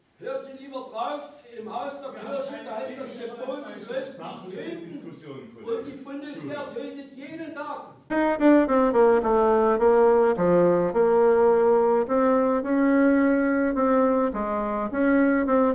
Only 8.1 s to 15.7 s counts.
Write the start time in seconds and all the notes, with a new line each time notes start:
8.10 D#4
8.39 D4
8.67 C4
8.92 A#3
9.22 A3
9.78 A#3
10.36 F3
10.93 A#3
12.07 C4
12.62 C#4
13.74 C4
14.33 G#3
14.91 C#4
15.46 C4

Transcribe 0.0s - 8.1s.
Hören Sie lieber drauf, im Haus der Kirche, da heißt das Symbol, sollst töten. Und die Bundeswehr tötet jeden Tag.